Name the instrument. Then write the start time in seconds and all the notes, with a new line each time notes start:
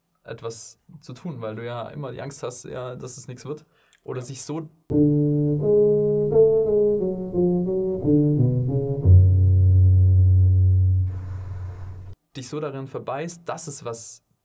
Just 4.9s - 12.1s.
tuba
4.90 D3
5.61 G#3
6.31 A3
6.65 G#3
6.99 F#3
7.33 F3
7.65 F#3
8.03 D3
8.37 B2
8.67 C#3
9.03 F#2